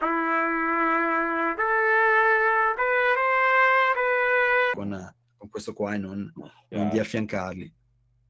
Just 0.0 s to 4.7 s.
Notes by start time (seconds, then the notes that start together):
0.01 E4
1.57 A4
2.77 B4
3.16 C5
3.95 B4